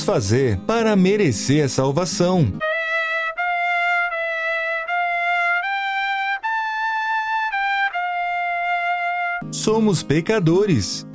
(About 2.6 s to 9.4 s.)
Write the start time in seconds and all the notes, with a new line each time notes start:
2.60 E5
3.37 F5
4.10 E5
4.87 F5
5.62 G5
6.43 A5
7.51 G5
7.92 F5